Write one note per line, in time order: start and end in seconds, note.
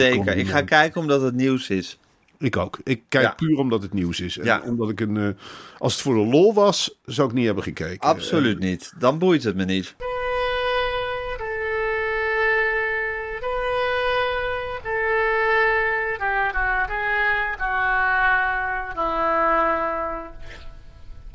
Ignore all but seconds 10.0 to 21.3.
10.00 11.38 B4
11.39 13.41 A4
13.41 14.79 B4
14.84 16.19 A4
16.19 16.53 G4
16.53 16.87 F#4
16.87 17.56 G#4
17.59 18.94 F#4
18.94 20.32 E4